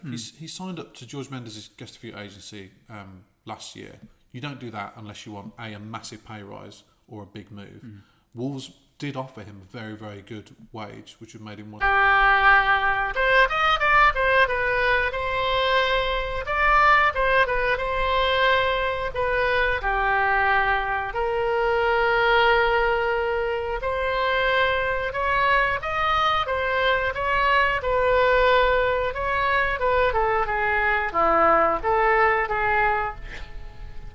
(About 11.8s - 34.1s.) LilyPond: \new Staff \with { instrumentName = "oboe" } { \time 4/4 \tempo 4 = 90 g'2 c''8 dis''8 d''8 c''8 | b'4 c''2 d''4 | c''8 b'8 c''2 b'4 | g'2 ais'2~ |
ais'2 c''2 | cis''4 dis''4 c''4 cis''4 | b'2 cis''4 b'8 a'8 | gis'4 e'4 a'4 gis'4 | }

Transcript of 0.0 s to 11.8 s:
He's he signed up to Jorge Mendes' Gestifute agency um, last year. You don't do that unless you want a a massive pay rise or a big move. Wolves did offer him a very very good wage, which would have made him one